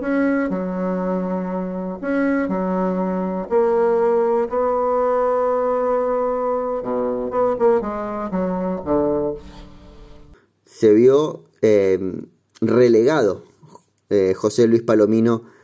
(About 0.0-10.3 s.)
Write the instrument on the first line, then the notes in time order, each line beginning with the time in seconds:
bassoon
0.00 C#4
0.49 F#3
2.01 C#4
2.48 F#3
3.49 A#3
4.49 B3
6.82 B2
7.30 B3
7.59 A#3
7.81 G#3
8.31 F#3
8.84 D3